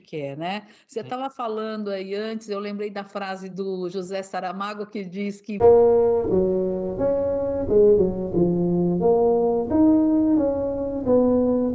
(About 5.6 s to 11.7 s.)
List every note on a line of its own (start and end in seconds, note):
5.60 6.28 A#3
6.29 6.98 F#3
6.98 7.66 C#4
7.69 7.97 G#3
7.97 8.31 F#3
8.34 9.00 F3
9.00 9.68 A#3
9.70 10.36 D#4
10.36 11.05 C#4
11.05 11.74 B3